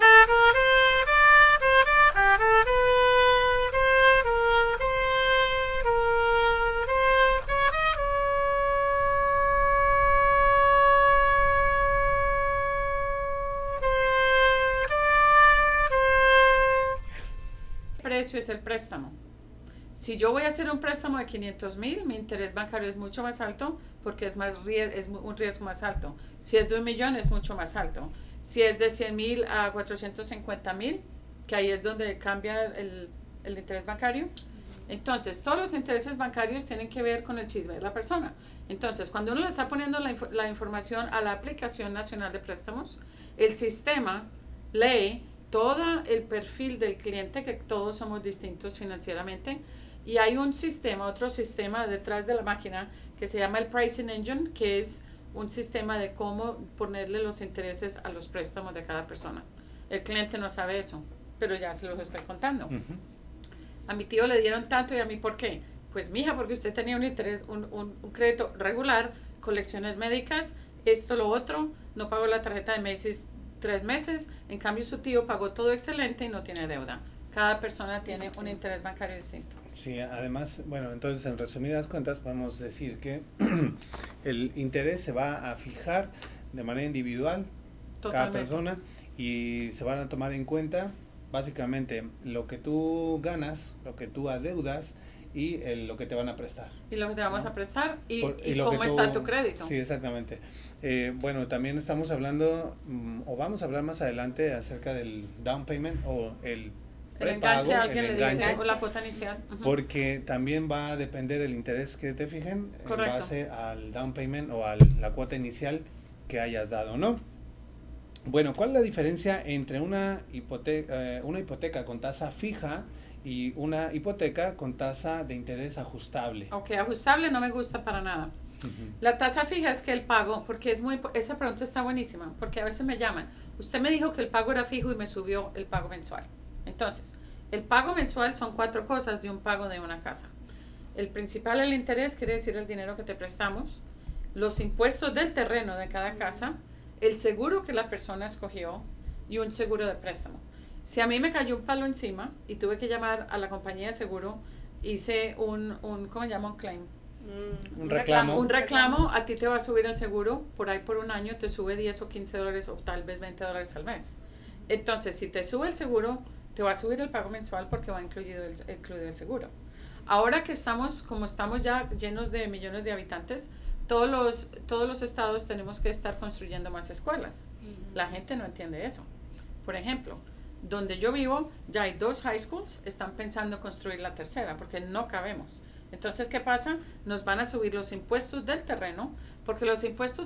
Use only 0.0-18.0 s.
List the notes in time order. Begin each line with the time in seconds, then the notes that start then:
0.00 A4
0.27 A#4
0.53 C5
1.05 D5
1.60 C5
1.85 D5
2.14 G4
2.38 A4
2.65 B4
3.72 C5
4.24 A#4
4.79 C5
5.84 A#4
6.87 C5
7.47 C#5
7.71 D#5
7.96 C#5
13.81 C5
14.89 D5
15.90 C5